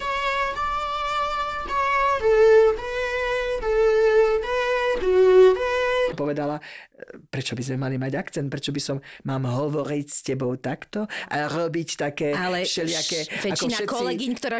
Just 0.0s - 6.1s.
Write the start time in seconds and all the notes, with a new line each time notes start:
0.00 C#5
0.55 D5
1.68 C#5
2.19 A4
2.77 B4
3.61 A4
4.43 B4
5.01 F#4
5.55 B4